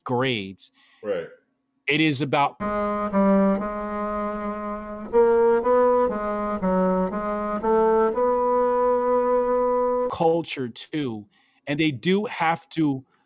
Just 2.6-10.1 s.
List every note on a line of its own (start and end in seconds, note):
2.60 3.10 G#3
3.11 3.59 G3
3.59 5.09 G#3
5.11 5.61 A#3
5.62 6.09 B3
6.09 6.59 G#3
6.61 7.10 F#3
7.10 7.60 G#3
7.61 8.11 A3
8.13 10.10 B3